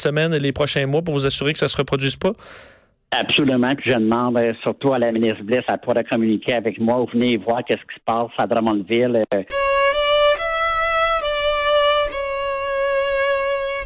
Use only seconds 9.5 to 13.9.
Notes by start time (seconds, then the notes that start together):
9.50 C#5
9.93 D5
10.38 E5
11.21 D5
12.11 C#5